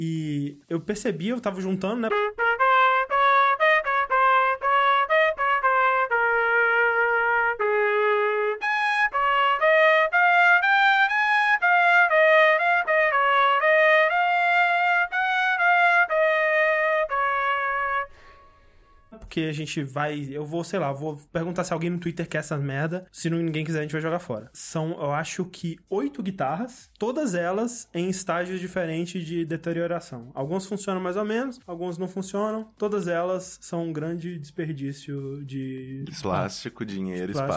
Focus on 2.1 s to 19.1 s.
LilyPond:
\new Staff \with { instrumentName = "trumpet" } { \time 4/4 \tempo 4 = 120 gis'8 ais'8 c''4 cis''4 dis''8 cis''8 | c''4 cis''4 dis''8 cis''8 c''4 | ais'2. gis'4~ | gis'4 gis''4 cis''4 dis''4 |
f''4 g''4 gis''4 f''4 | dis''4 f''8 dis''8 cis''4 dis''4 | f''2 fis''4 f''4 | dis''2 cis''2 | }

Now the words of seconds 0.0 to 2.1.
E eu percebi, eu tava juntando, né?